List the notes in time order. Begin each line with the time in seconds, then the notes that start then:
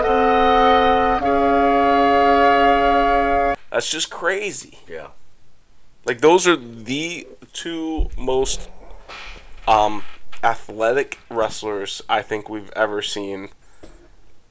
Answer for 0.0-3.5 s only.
0.00 C4 A4 D#5 F#5
1.18 C#4 G#4 C#5 F5